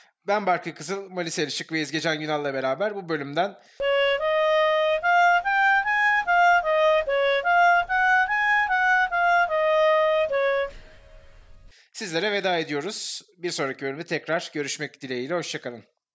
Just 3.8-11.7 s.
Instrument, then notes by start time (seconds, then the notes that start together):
clarinet
3.80 C#5
4.19 D#5
5.01 F5
5.43 G5
5.83 G#5
6.25 F5
6.62 D#5
7.06 C#5
7.43 F5
7.88 F#5
8.27 G#5
8.68 F#5
9.10 F5
9.47 D#5
10.29 C#5